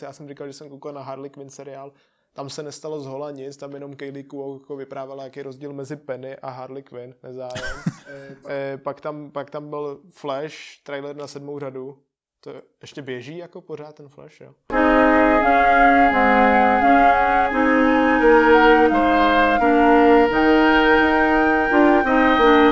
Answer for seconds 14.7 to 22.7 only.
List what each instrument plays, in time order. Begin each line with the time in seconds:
14.70 bassoon C4, clarinet D#4, oboe G#4, flute D#5
15.40 clarinet C#4, bassoon C#4, flute F5
16.10 clarinet G#3, bassoon C4, flute F#5
16.80 clarinet C#4, bassoon C#4, flute F5
17.12 flute F#5
17.48 bassoon C4, clarinet D#4, flute G#5
18.19 bassoon A#3, oboe A#4
18.52 flute F#5
18.88 bassoon G#3, oboe C5, flute F5
19.59 bassoon A#3, clarinet D4, oboe A#4
20.29 bassoon D#3, clarinet D#4, flute G5
20.99 bassoon D#4
21.69 bassoon D4, clarinet F4
22.03 bassoon C4, clarinet D#4, oboe D#5
22.37 bassoon A#3, clarinet D4